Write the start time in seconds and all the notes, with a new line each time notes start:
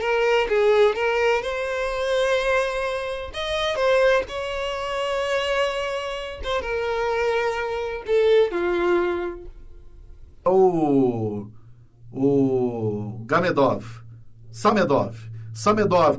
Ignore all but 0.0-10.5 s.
0.00 A#4
0.49 G#4
0.95 A#4
1.42 C5
3.33 D#5
3.75 C5
4.28 C#5
6.43 C5
6.61 A#4
8.06 A4
8.51 F4